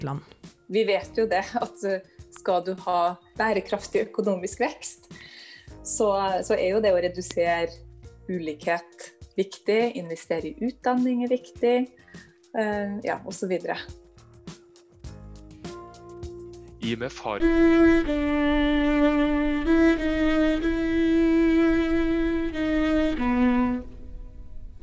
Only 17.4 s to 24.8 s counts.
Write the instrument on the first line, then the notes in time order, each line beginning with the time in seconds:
viola
17.40 E4
18.06 D4
19.65 E4
19.97 D#4
20.61 E4
22.52 D#4
23.17 B3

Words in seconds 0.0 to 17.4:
et land. Vi vet jo det at skal du ha bærekraftig økonomisk vekst, så, så er jo det å redusere ulikhet viktig, investere i utdanning er viktig, uh, ja, osv. IMF har